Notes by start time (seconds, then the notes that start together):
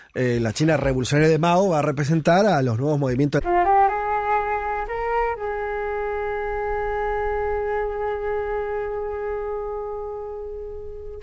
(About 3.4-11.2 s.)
3.44 F4
3.65 G4
3.88 G#4
4.88 A#4
5.35 G#4